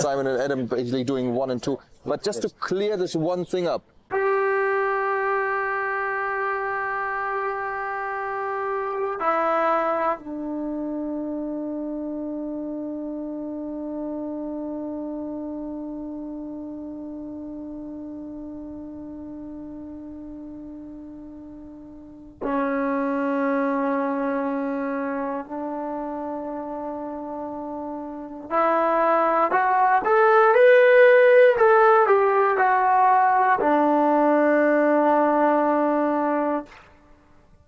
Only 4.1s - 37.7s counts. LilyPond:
\new Staff \with { instrumentName = "trombone" } { \time 4/4 \tempo 4 = 59 g'1~ | g'4 e'4 d'2~ | d'1~ | d'1~ |
d'2 cis'2~ | cis'4 d'2. | e'4 fis'8 a'8 b'4 a'8 g'8 | fis'4 d'2. | }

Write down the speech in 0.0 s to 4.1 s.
Simon and Adam, basically doing one and two. But just to clear this one thing up,